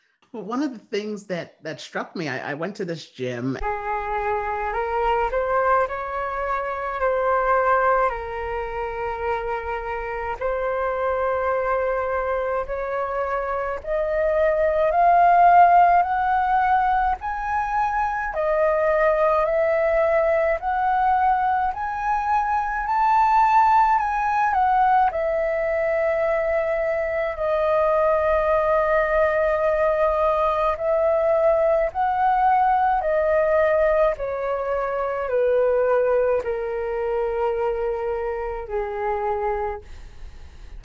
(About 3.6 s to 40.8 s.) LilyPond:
\new Staff \with { instrumentName = "flute" } { \time 4/4 \tempo 4 = 53 gis'4 ais'8 c''8 cis''4 c''4 | ais'2 c''2 | cis''4 dis''4 f''4 fis''4 | gis''4 dis''4 e''4 fis''4 |
gis''4 a''4 gis''8 fis''8 e''4~ | e''4 dis''2. | e''4 fis''4 dis''4 cis''4 | b'4 ais'2 gis'4 | }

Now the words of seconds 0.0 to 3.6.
Well, one of the things that that struck me, I, I went to this gym